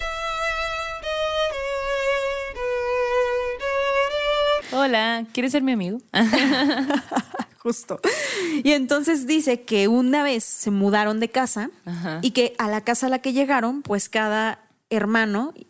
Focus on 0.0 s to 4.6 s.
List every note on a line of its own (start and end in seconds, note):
0.00 1.02 E5
1.03 1.51 D#5
1.51 2.54 C#5
2.55 3.57 B4
3.59 4.09 C#5
4.09 4.61 D5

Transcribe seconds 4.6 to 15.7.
Hola, ¿quieres ser mi amigo? Justo. Y entonces dice que una vez se mudaron de casa Ajá. y que a la casa a la que llegaron, pues cada hermano